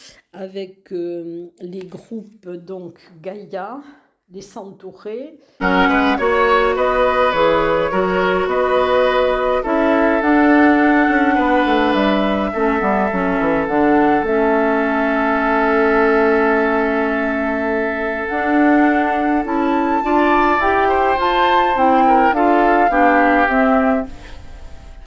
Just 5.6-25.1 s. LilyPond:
<<
  \new Staff \with { instrumentName = "flute" } { \time 4/4 \tempo 4 = 104 fis''4 cis''4 dis''4 cis''4~ | cis''4 dis''2 e''4 | fis''2. e''4~ | e''2 fis''4 e''4~ |
e''1~ | e''2 fis''2 | a''2 g''4 a''4 | g''4 f''2 e''4 | }
  \new Staff \with { instrumentName = "oboe" } { \time 4/4 ais'8 b'8 cis''4 b'2 | ais'4 b'2 a'4~ | a'2 b'2 | a'1~ |
a'1~ | a'1~ | a'4 d''4. c''4.~ | c''8 ais'8 a'4 g'2 | }
  \new Staff \with { instrumentName = "clarinet" } { \time 4/4 cis'4 fis'2 gis'4 | fis'2. e'4 | d'1 | cis'8 b8 cis'4 d'4 cis'4~ |
cis'1~ | cis'2 d'2 | e'4 f'4 g'4 f'4 | e'4 f'4 d'4 c'4 | }
  \new Staff \with { instrumentName = "bassoon" } { \time 4/4 fis8 gis8 ais4 b4 e4 | fis4 b2 cis'4 | d'4. cis'8 b8 a8 g4 | a8 g8 fis8 e8 d4 a4~ |
a1~ | a2 d'2 | cis'4 d'4 e'4 f'4 | c'4 d'4 b4 c'4 | }
>>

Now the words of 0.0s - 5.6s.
avec euh, les groupes donc Gaïa, les Centaurés,